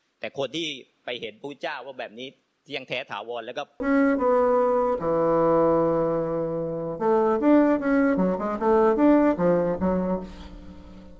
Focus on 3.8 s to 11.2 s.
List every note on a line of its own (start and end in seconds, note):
3.80 4.17 C#4
4.17 4.97 B3
4.99 6.98 E3
6.98 7.38 A3
7.40 7.79 D4
7.79 8.16 C#4
8.16 8.36 F#3
8.38 8.58 G#3
8.59 8.95 A3
8.95 9.35 D4
9.37 9.77 F3
9.80 10.20 F#3